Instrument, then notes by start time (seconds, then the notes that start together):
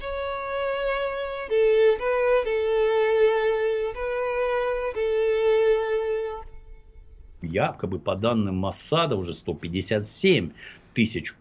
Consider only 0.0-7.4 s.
violin
0.00 C#5
1.49 A4
1.99 B4
2.44 A4
3.94 B4
4.94 A4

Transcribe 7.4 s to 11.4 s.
якобы по данным Моссада уже 157 тысяч